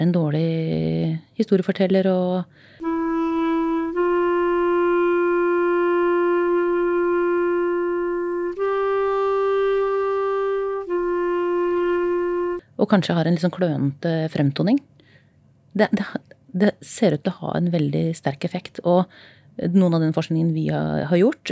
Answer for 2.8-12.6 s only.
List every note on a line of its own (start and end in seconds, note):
2.80 3.92 E4
3.92 8.54 F4
8.55 10.86 G4
10.86 12.59 F4